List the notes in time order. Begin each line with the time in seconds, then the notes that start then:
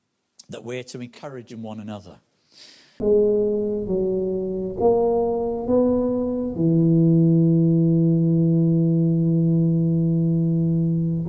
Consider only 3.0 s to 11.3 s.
3.00 G#3
3.87 F#3
4.80 A#3
5.67 B3
6.55 E3